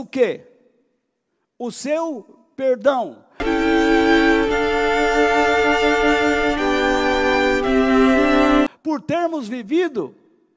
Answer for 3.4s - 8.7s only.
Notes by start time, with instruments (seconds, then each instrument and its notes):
3.40 cello C#4, viola E4, violin A4 G5
4.47 viola D4, cello D4, violin F5
6.57 cello B3, violin G4 G5
7.62 viola C4, cello C4, violin E5
8.16 viola D4